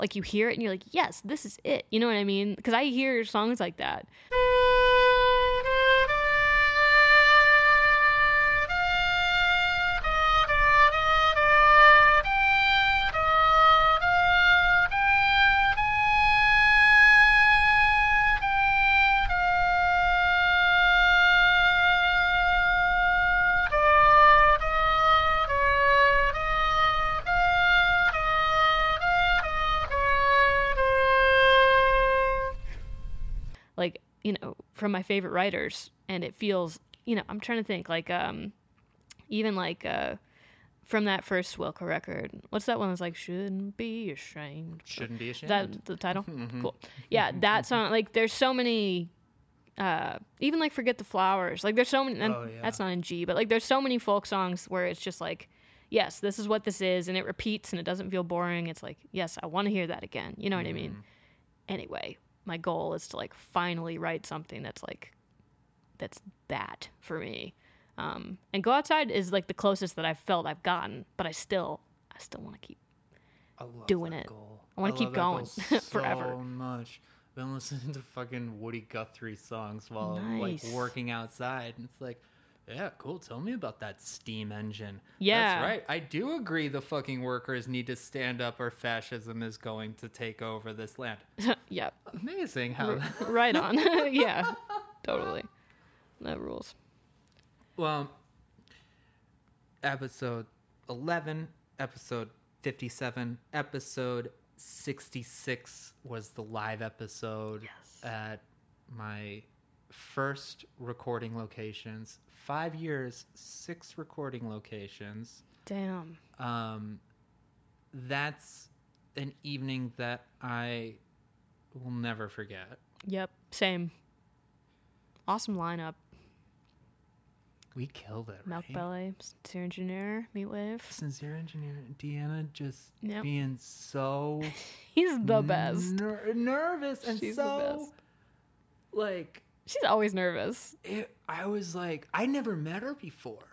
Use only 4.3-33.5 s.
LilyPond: \new Staff \with { instrumentName = "oboe" } { \time 4/4 \tempo 4 = 68 b'4. c''8 d''2~ | d''4 f''4. dis''8 d''8 dis''8 | d''4 g''4 dis''4 f''4 | g''4 gis''2. |
g''4 f''2.~ | f''2 d''4 dis''4 | cis''4 dis''4 f''4 dis''4 | f''8 dis''8 cis''4 c''2 | }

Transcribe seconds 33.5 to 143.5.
like you know from my favorite writers and it feels you know i'm trying to think like um even like uh from that first Wilco record. What's that one that's like shouldn't be ashamed? Shouldn't be Is ashamed. that the title? Cool. Yeah, that song. Like, there's so many. Uh, even like "Forget the Flowers." Like, there's so many. Oh, yeah. That's not in G, but like, there's so many folk songs where it's just like, yes, this is what this is, and it repeats, and it doesn't feel boring. It's like, yes, I want to hear that again. You know what I Mm-hmm. mean? Anyway, my goal is to like finally write something that's like, that's that for me. Um, and go outside is like the closest that I've felt I've gotten, but I still, I still want to keep I love doing that it. Goal. I wanna keep love that going goal forever. So much. Been listening to fucking Woody Guthrie songs while Nice. like working outside, and it's like, yeah, cool. Tell me about that steam engine. Yeah. that's right. I do agree. The fucking workers need to stand up, or fascism is going to take over this land. yep. Amazing how. right on. yeah, totally. That rules. Well, episode 11, episode 57, episode 66 was the live episode Yes. at my first recording locations. Five years, six recording locations. Damn. Um, that's an evening that I will never forget. Yep. Same. Awesome lineup. We killed it. Milk right? Belly, Sincere Engineer, Meatwave. sincere engineer Deanna just Yep. being so He's the best. ner- nervous and She's the so best. like She's always nervous. it, I was like I never met her before.